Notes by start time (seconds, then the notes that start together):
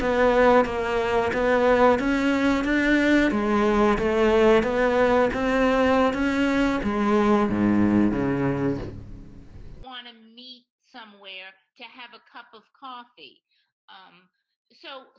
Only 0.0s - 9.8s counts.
0.00 B3
0.65 A#3
1.33 B3
1.98 C#4
2.64 D4
3.31 G#3
3.98 A3
4.63 B3
5.33 C4
6.13 C#4
6.83 G#3
7.49 G#2
8.11 C#3